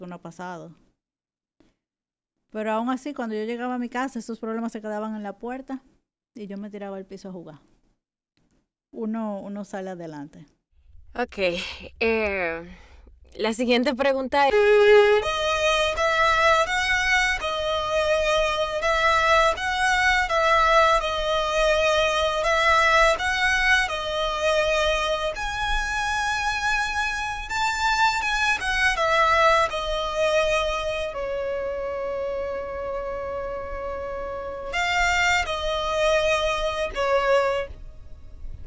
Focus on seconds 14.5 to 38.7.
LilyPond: \new Staff \with { instrumentName = "violin" } { \time 4/4 \tempo 4 = 83 gis'4 dis''4 e''4 fis''4 | dis''2 e''4 fis''4 | e''4 dis''2 e''4 | fis''4 dis''2 gis''4~ |
gis''2 a''4 gis''8 fis''8 | e''4 dis''2 cis''4~ | cis''1 | f''4 dis''2 cis''4 | }